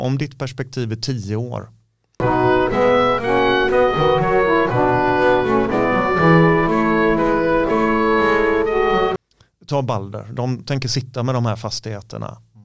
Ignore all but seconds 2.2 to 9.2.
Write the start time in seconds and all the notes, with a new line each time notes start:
2.20 B2 D#4 F#4 B4
2.70 G#3 B3 B4 E5
3.18 A#3 C#4 F#4 F#5
3.68 B3 D#5
3.95 D#3 F#4 B4
4.19 F#3 A#4 C#5
4.44 E4
4.69 B2 D4 F#4 B4
5.19 B3
5.44 A3 C#4
5.67 G#3 B3 E4 D5
5.92 F#3 F#4
6.16 E3 E4 G#4
6.67 A3 A4 C#5
7.15 G#3 B4
7.66 A3 A4 C#5
8.19 G#3
8.65 F#4 D#5
8.91 F#3